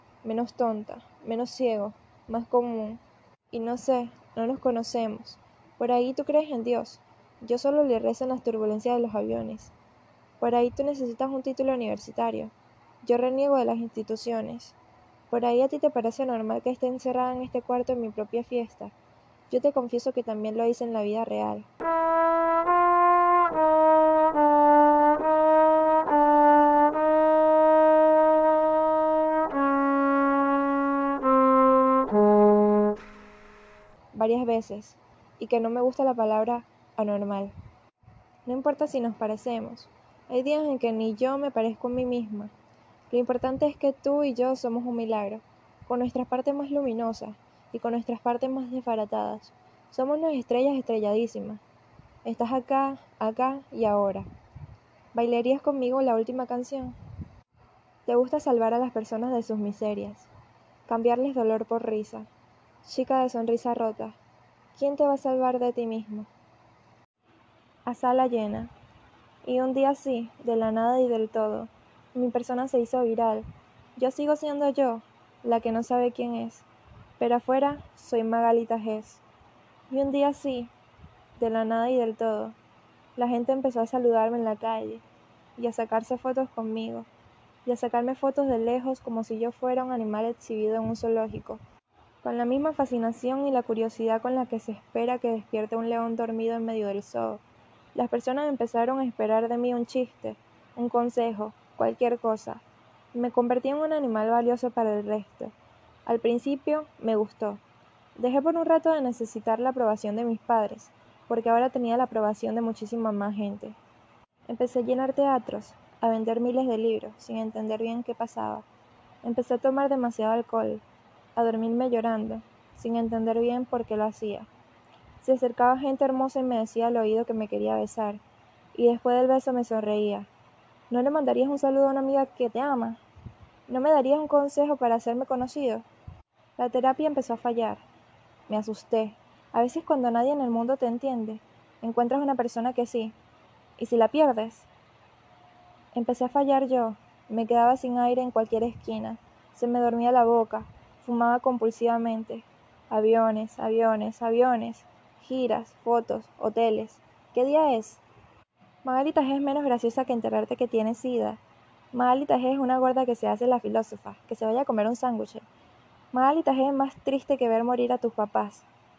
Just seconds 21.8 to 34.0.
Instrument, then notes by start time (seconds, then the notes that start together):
trombone
21.80 E4
22.66 F4
23.52 D#4
24.33 D4
25.19 D#4
26.09 D4
26.92 D#4
29.50 C#4
31.21 C4
32.11 G#3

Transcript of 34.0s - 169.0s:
varias veces, y que no me gusta la palabra anormal. No importa si nos parecemos, hay días en que ni yo me parezco a mí misma. Lo importante es que tú y yo somos un milagro, con nuestras partes más luminosas y con nuestras partes más desbaratadas. Somos unas estrellas estrelladísimas. Estás acá, acá y ahora. ¿Bailarías conmigo la última canción? Te gusta salvar a las personas de sus miserias, cambiarles dolor por risa. Chica de sonrisa rota, ¿quién te va a salvar de ti mismo? A sala llena. Y un día así, de la nada y del todo, mi persona se hizo viral. Yo sigo siendo yo, la que no sabe quién es, pero afuera soy Magalita Gess. Y un día así, de la nada y del todo, la gente empezó a saludarme en la calle y a sacarse fotos conmigo y a sacarme fotos de lejos como si yo fuera un animal exhibido en un zoológico, con la misma fascinación y la curiosidad con la que se espera que despierte un león dormido en medio del zoo. Las personas empezaron a esperar de mí un chiste, un consejo, cualquier cosa. Me convertí en un animal valioso para el resto. Al principio me gustó. Dejé por un rato de necesitar la aprobación de mis padres, porque ahora tenía la aprobación de muchísima más gente. Empecé a llenar teatros, a vender miles de libros, sin entender bien qué pasaba. Empecé a tomar demasiado alcohol, a dormirme llorando, sin entender bien por qué lo hacía. Se acercaba gente hermosa y me decía al oído que me quería besar, y después del beso me sonreía, ¿No le mandarías un saludo a una amiga que te ama? ¿No me darías un consejo para hacerme conocido? La terapia empezó a fallar. Me asusté. A veces cuando nadie en el mundo te entiende, encuentras una persona que sí. ¿Y si la pierdes? Empecé a fallar yo. Me quedaba sin aire en cualquier esquina. Se me dormía la boca. Fumaba compulsivamente. Aviones, aviones, aviones. Giras, fotos, hoteles. ¿Qué día es? Magalita G es menos graciosa que enterarte que tiene sida. Magalita G es una gorda que se hace la filósofa, que se vaya a comer un sándwich. Magalita G es más triste que ver morir a tus papás.